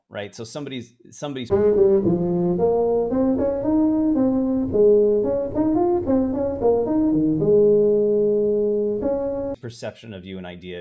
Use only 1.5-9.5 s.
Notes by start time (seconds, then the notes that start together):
1.50 G#3
1.76 G3
2.04 F3
2.58 A#3
3.10 C4
3.38 C#4
3.63 D#4
4.14 C4
4.72 G#3
5.23 C#4
5.54 D#4
5.75 F4
6.06 C4
6.33 C#4
6.61 A#3
6.85 D#4
7.12 D#3
7.40 G#3
9.01 C#4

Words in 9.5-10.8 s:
perception of you and idea